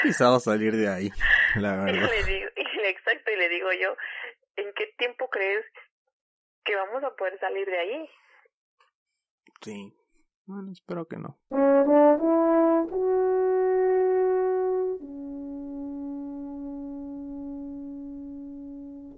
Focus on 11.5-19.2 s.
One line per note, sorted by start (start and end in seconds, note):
11.51 11.85 C#4
11.85 12.18 D4
12.18 12.88 E4
12.91 15.00 F#4
15.00 19.18 C#4